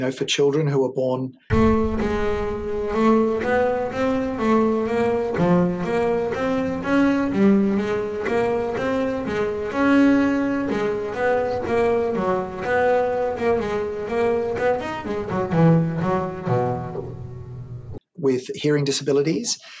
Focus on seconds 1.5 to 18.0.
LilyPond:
\new Staff \with { instrumentName = "double bass" } { \time 4/4 \tempo 4 = 124 a4 gis2 a4 | b4 c'4 a4 ais4 | f4 ais4 c'4 cis'4 | g4 gis4 ais4 c'4 |
gis4 cis'2 gis4 | b4 ais4 fis4 b4~ | b8 ais8 gis4 ais4 b8 dis'8 | gis8 fis8 e4 fis4 b,4 | }